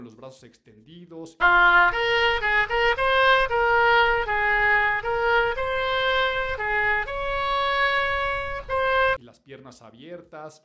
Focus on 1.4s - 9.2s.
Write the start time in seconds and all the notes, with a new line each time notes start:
1.40 F4
1.92 A#4
2.41 G#4
2.69 A#4
2.97 C5
3.49 A#4
4.26 G#4
5.03 A#4
5.56 C5
6.58 G#4
7.06 C#5
8.68 C5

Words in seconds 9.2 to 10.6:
y las piernas abiertas